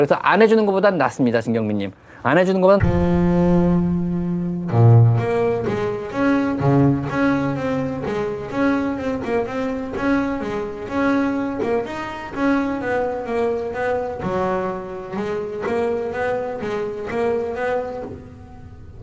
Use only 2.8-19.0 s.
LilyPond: \new Staff \with { instrumentName = "double bass" } { \time 4/4 \tempo 4 = 126 f1 | ais,4 ais4 gis4 cis'4 | cis4 cis'4 c'4 gis4 | cis'4 c'8 ais8 c'4 cis'4 |
gis4 cis'4. ais8 dis'4 | cis'4 b4 ais4 b4 | fis2 gis4 ais4 | b4 gis4 ais4 b4 | }